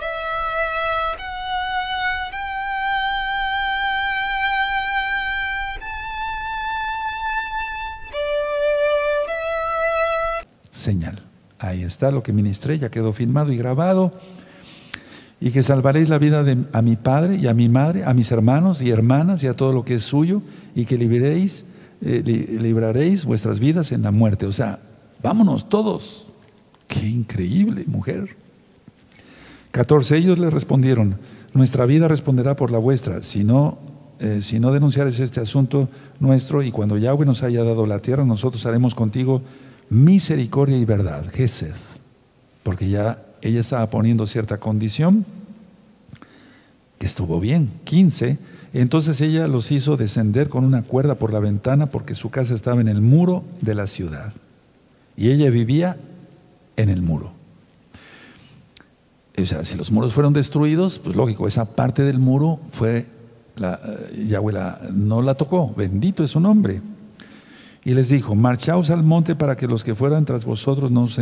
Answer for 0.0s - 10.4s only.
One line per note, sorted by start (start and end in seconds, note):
0.00 1.15 E5
1.18 2.31 F#5
2.31 5.77 G5
5.80 8.11 A5
8.13 9.27 D5
9.27 10.42 E5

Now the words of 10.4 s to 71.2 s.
señal. Ahí está lo que ministré, ya quedó filmado y grabado. Y que salvaréis la vida de, a mi padre y a mi madre, a mis hermanos y hermanas y a todo lo que es suyo, y que eh, libraréis vuestras vidas en la muerte. O sea, vámonos todos. Qué increíble, mujer. 14. Ellos le respondieron, nuestra vida responderá por la vuestra, si no, eh, si no denunciares este asunto nuestro, y cuando Yahweh nos haya dado la tierra, nosotros haremos contigo misericordia y verdad, Gesed, porque ya ella estaba poniendo cierta condición que estuvo bien. 15. Entonces ella los hizo descender con una cuerda por la ventana porque su casa estaba en el muro de la ciudad. Y ella vivía en el muro. O sea, si los muros fueron destruidos, pues lógico, esa parte del muro fue, la, eh, Yahweh no la tocó, bendito es su nombre. Y les dijo, marchaos al monte para que los que fueran tras vosotros no se